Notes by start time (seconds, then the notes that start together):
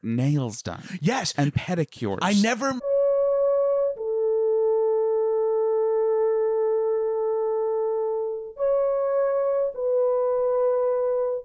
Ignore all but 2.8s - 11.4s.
2.80 C#5
3.96 A4
8.56 C#5
9.74 B4